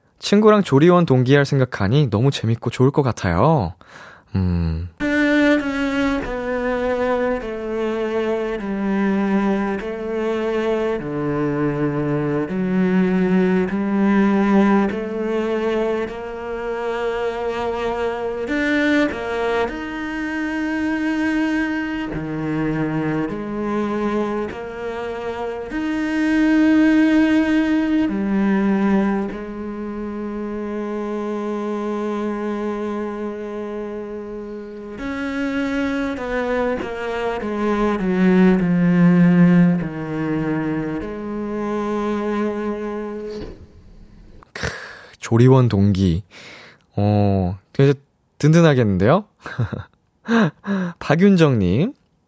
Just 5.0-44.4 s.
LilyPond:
\new Staff \with { instrumentName = "cello" } { \time 4/4 \tempo 4 = 50 d'8 cis'8 b4 a4 g4 | a4 d4~ d16 fis4 g8.~ | g16 a4 ais2 d'8 ais16~ | ais16 dis'2 dis4 gis8.~ |
gis16 ais4 dis'2 g8.~ | g16 gis2.~ gis8.~ | gis4 cis'4 b8 ais8 gis8 fis8 | f4 dis4 gis2 | }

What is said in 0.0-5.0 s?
친구랑 조리원 동기할 생각하니 너무 재밌고 좋을 것 같아요. 음,